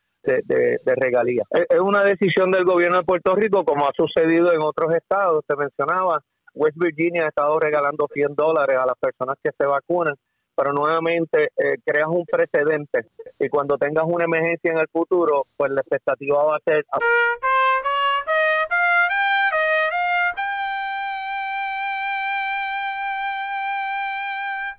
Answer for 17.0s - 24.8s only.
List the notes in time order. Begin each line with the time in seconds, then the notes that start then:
17.00 A#4
17.42 C5
17.83 C#5
18.26 D#5
18.70 F5
19.09 G5
19.51 D#5
19.90 F5
20.36 G5